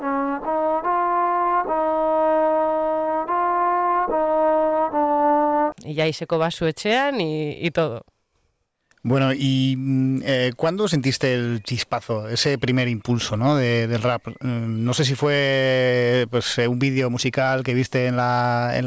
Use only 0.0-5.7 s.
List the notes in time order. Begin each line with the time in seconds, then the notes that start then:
0.00 C#4
0.44 D#4
0.83 F4
1.67 D#4
3.27 F4
4.10 D#4
4.91 D4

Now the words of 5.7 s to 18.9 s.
Y ya ahí seco basu echean y todo. Bueno, ¿y mm, eh, cuándo sentiste el chispazo, ese primer impulso ¿no? de, del rap? Mm, No sé si fue pues, eh, un vídeo musical que viste en la, en